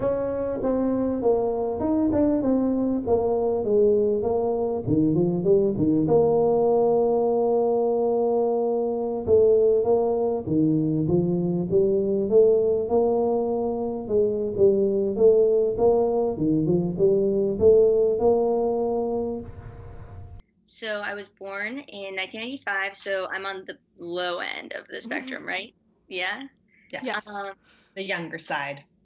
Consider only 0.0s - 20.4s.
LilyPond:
\new Staff \with { instrumentName = "tuba" } { \time 4/4 \tempo 4 = 99 cis'4 c'4 ais4 dis'8 d'8 | c'4 ais4 gis4 ais4 | dis8 f8 g8 dis8 ais2~ | ais2.~ ais16 a8.~ |
a16 ais4 dis4 f4 g8.~ | g16 a4 ais2 gis8. | g4 a4 ais4 dis8 f8 | g4 a4 ais2 | }